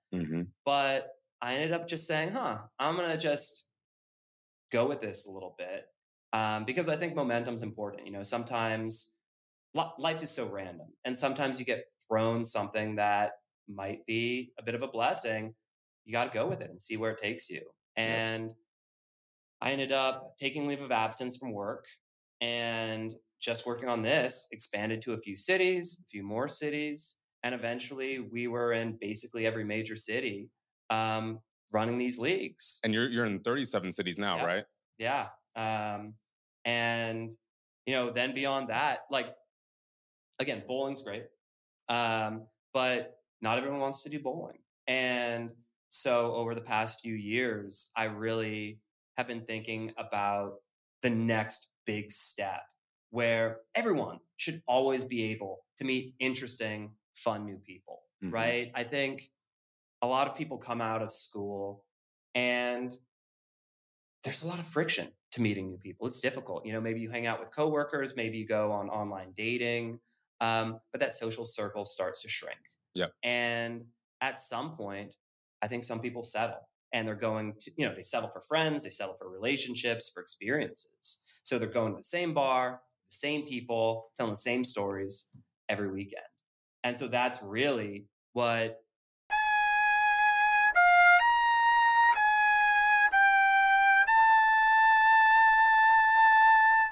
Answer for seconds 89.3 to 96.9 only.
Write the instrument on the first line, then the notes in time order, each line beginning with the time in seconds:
trumpet
89.30 G#5
90.74 F5
91.19 A#5
92.15 G#5
93.11 G5
94.06 A5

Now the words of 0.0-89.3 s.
Mm-hmm. But I ended up just saying, huh, I'm going to just go with this a little bit um, because I think momentum's important. You know, sometimes life is so random, and sometimes you get thrown something that might be a bit of a blessing. You got to go with it and see where it takes you. And yep. I ended up taking leave of absence from work and just working on this, expanded to a few cities, a few more cities, and eventually we were in basically every major city um, running these leagues. And you're you're in 37 cities now, yeah. right? Yeah. Um, and, you know, then beyond that, like, again, bowling's great. Um, but not everyone wants to do bowling. And so over the past few years, I really have been thinking about the next big step where everyone should always be able to meet interesting, fun new people, mm-hmm. right? I think a lot of people come out of school and there's a lot of friction to meeting new people. It's difficult. You know, maybe you hang out with coworkers, maybe you go on online dating, um, but that social circle starts to shrink. Yeah. And at some point, I think some people settle and they're going to, you know, they settle for friends, they settle for relationships, for experiences. So they're going to the same bar, the same people, telling the same stories every weekend. And so that's really what